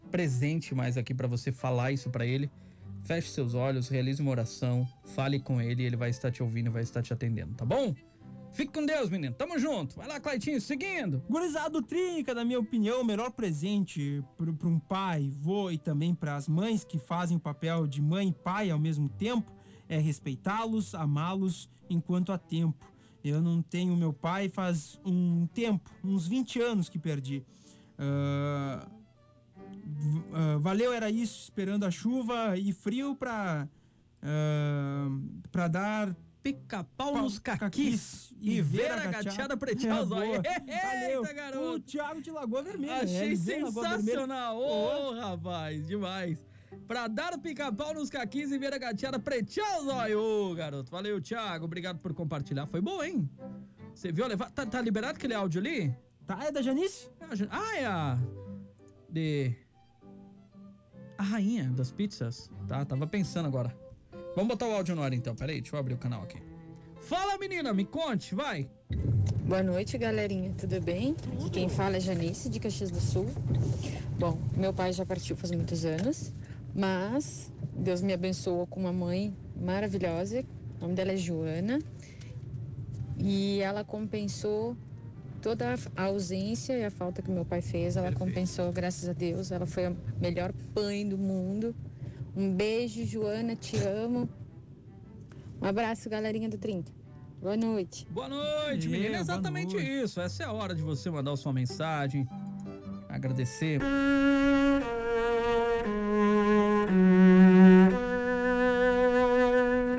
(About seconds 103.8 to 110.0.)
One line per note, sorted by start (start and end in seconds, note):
103.80 104.81 C#4
104.81 105.84 A#3
105.84 106.88 G#3
106.88 107.91 F#3
107.91 109.97 B3